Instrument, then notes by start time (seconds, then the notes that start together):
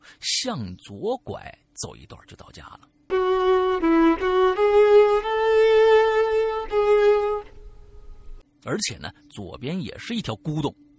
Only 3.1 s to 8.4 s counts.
violin
3.10 F#4
3.80 E4
4.20 F#4
4.56 G#4
5.23 A4
6.70 G#4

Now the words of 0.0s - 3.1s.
向左拐走一段就到家了。